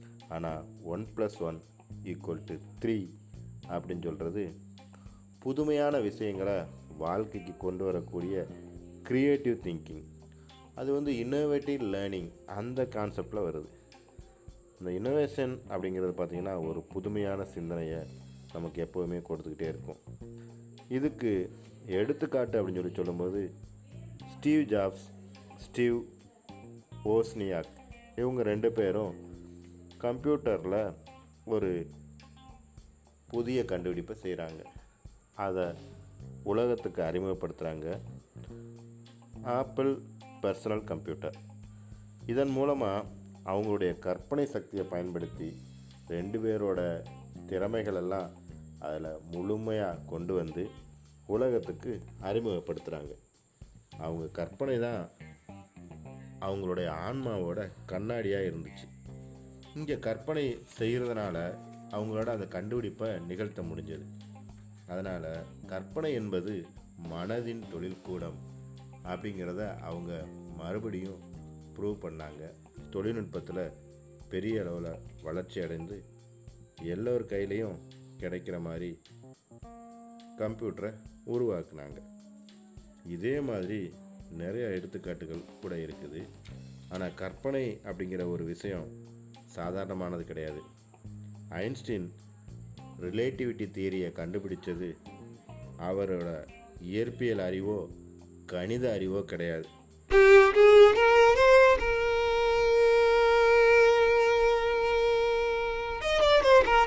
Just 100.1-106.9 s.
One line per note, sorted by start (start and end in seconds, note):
100.11 100.53 G4
100.54 100.95 G#4
100.95 101.35 A#4
101.35 101.77 C5
101.79 106.01 A#4
106.01 106.21 D#5
106.21 106.42 D5
106.42 106.64 C5
106.65 106.86 A#4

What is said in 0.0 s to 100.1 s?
ஆனால் one plus one equal to three அப்படின்னு சொல்கிறது புதுமையான விஷயங்களை வாழ்க்கைக்கு கொண்டு வரக்கூடிய க்ரியேட்டிவ் திங்கிங் அது வந்து இன்னோவேட்டிவ் லேர்னிங் அந்த கான்செப்டில் வருது. இந்த இன்னோவேஷன் அப்படிங்கிறது பார்த்திங்கன்னா ஒரு புதுமையான சிந்தனையை நமக்கு எப்போவுமே கொடுத்துக்கிட்டே இருக்கும். இதுக்கு எடுத்துக்காட்டு அப்படின்னு சொல்லி சொல்லும்போது ஸ்டீவ் ஜாப்ஸ் ஸ்டீவ் ஓஸ்னியாக் இவங்க ரெண்டு பேரும் கம்ப்யூட்டரில் ஒரு புதிய கண்டுபிடிப்பை செய்கிறாங்க அதை உலகத்துக்கு அறிமுகப்படுத்துகிறாங்க ஆப்பிள் பர்சனல் கம்ப்யூட்டர் இதன் மூலமாக அவங்களுடைய கற்பனை சக்தியை பயன்படுத்தி ரெண்டு பேரோட திறமைகளெல்லாம் அதில் முழுமையாக கொண்டு வந்து உலகத்துக்கு அறிமுகப்படுத்துகிறாங்க அவங்க கற்பனை தான் அவங்களுடைய ஆன்மாவோட கண்ணாடியாக இருந்துச்சு. இங்கே கற்பனை செய்கிறதுனால அவங்களோட அந்த கண்டுபிடிப்பை நிகழ்த்த முடிஞ்சது. அதனால் கற்பனை என்பது மனதின் தொழில்கூடம் அப்படிங்கிறத அவங்க மறுபடியும் ப்ரூவ் பண்ணாங்க. தொழில்நுட்பத்தில் பெரிய அளவில் வளர்ச்சி அடைந்து எல்லோர் கையிலையும் கிடைக்கிற மாதிரி கம்ப்யூட்டரை உருவாக்குனாங்க. இதே மாதிரி நிறைய எடுத்துக்காட்டுகள் கூட இருக்குது. ஆனால் கற்பனை அப்படிங்கிற ஒரு விஷயம் சாதாரணமானது கிடையாது. ஐன்ஸ்டீன் ரிலேட்டிவிட்டி தியரியை கண்டுபிடிச்சது அவரோட இயற்பியல் அறிவோ கணித அறிவோ கிடையாது.